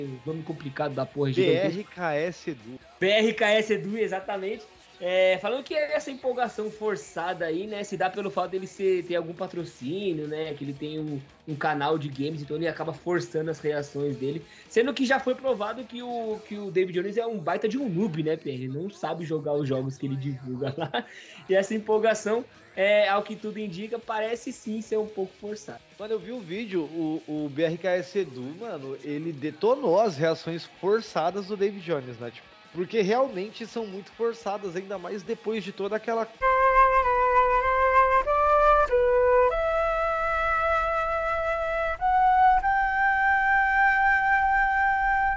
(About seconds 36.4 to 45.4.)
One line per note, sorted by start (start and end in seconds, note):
36.41 37.03 C5
37.03 37.61 B4
37.61 38.23 C5
38.25 38.87 D5
38.89 39.50 B4
39.50 41.97 E5
41.98 42.60 F#5
42.62 45.37 G5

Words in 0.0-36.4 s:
é o nome complicado da porra. BRKS Edu. BRKS Edu, exatamente. É, falando que essa empolgação forçada aí, né, se dá pelo fato dele ser, ter algum patrocínio, né, que ele tem um, um, canal de games, então ele acaba forçando as reações dele, sendo que já foi provado que o, que o David Jones é um baita de um noob, né? Ele não sabe jogar os jogos que ele divulga lá, e essa empolgação, é, ao que tudo indica, parece sim ser um pouco forçada. Mano, eu vi o vídeo, o, o BRKS Edu, mano, ele detonou as reações forçadas do David Jones, né, tipo, porque realmente são muito forçadas, ainda mais depois de toda aquela